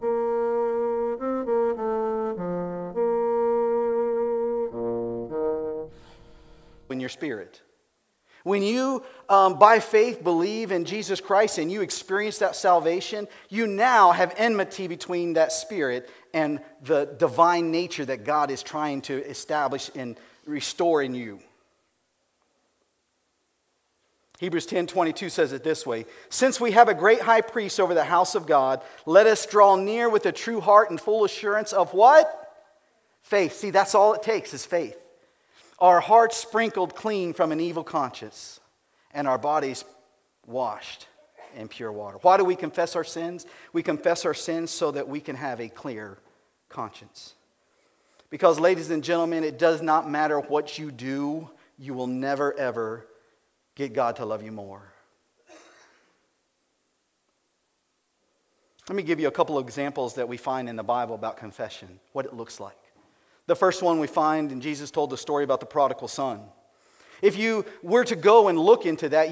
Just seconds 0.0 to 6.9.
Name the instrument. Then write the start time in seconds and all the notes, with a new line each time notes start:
bassoon
0.00 A#3
1.18 C4
1.45 A#3
1.75 A3
2.36 F3
2.93 A#3
4.70 A#2
5.28 D#3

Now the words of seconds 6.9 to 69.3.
and your spirit. When you, um, by faith, believe in Jesus Christ and you experience that salvation, you now have enmity between that spirit and the divine nature that God is trying to establish and restore in you. Hebrews 10 22 says it this way Since we have a great high priest over the house of God, let us draw near with a true heart and full assurance of what? Faith. See, that's all it takes is faith. Our hearts sprinkled clean from an evil conscience, and our bodies washed in pure water. Why do we confess our sins? We confess our sins so that we can have a clear conscience. Because, ladies and gentlemen, it does not matter what you do, you will never, ever get God to love you more. Let me give you a couple of examples that we find in the Bible about confession, what it looks like. The first one we find, and Jesus told the story about the prodigal son. If you were to go and look into that,